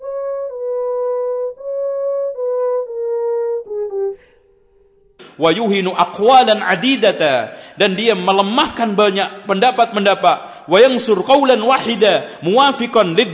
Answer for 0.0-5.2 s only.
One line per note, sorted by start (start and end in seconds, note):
0.00 0.50 C#5
0.50 1.54 B4
1.57 2.34 C#5
2.34 2.86 B4
2.86 3.64 A#4
3.66 3.89 G#4
3.89 4.15 G4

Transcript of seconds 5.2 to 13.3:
wa yuhinu aqwalan adidata dan dia melemahkan banyak pendapat-pendapat wa yangsur qaulan wahida muwafiqan lid